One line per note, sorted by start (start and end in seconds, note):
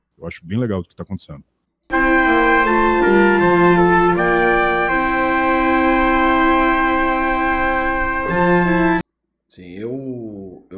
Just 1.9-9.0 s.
1.90 2.26 C4
1.90 2.66 E4
1.90 3.02 C5
1.90 2.65 G5
2.26 2.63 A#3
2.63 3.00 A3
2.63 4.89 F4
2.63 4.15 A5
3.02 3.41 G3
3.02 3.39 A#4
3.39 4.15 F3
3.39 3.77 C5
3.77 4.15 A4
4.15 4.88 A#3
4.15 4.88 D5
4.15 8.28 G5
4.88 8.26 C4
4.88 8.27 E4
4.88 9.01 C5
8.28 9.01 F3
8.28 8.65 F4
8.28 9.01 A5
8.65 9.01 E4